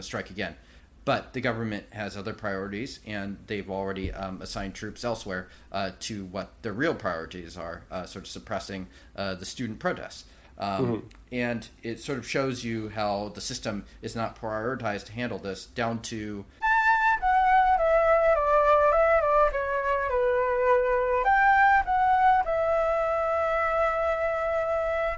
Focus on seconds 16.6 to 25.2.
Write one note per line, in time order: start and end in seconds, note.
16.61 17.19 A5
17.19 17.77 F#5
17.77 18.35 E5
18.35 18.91 D5
18.91 19.21 E5
19.21 19.50 D5
19.52 20.09 C#5
20.09 21.24 B4
21.24 21.82 G5
21.85 22.43 F#5
22.44 25.18 E5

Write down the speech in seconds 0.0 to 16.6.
to strike again. But the government has other priorities, and they've already um, assigned troops elsewhere uh, to what their real priorities are, uh, sort of suppressing uh, the student protests. Um, And it sort of shows you how the system is not prioritized to handle this, down to